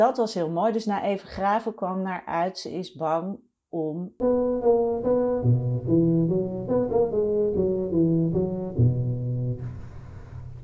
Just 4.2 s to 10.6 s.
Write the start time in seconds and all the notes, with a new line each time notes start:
4.20 B3
4.61 A#3
5.03 B3
5.42 B2
5.87 E3
6.28 F#3
6.68 B3
6.90 A#3
7.11 G#3
7.55 F#3
7.91 E3
8.33 F#3
8.77 B2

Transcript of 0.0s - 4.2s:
dat was heel mooi. Dus na even graven kwam naar uit, ze is bang om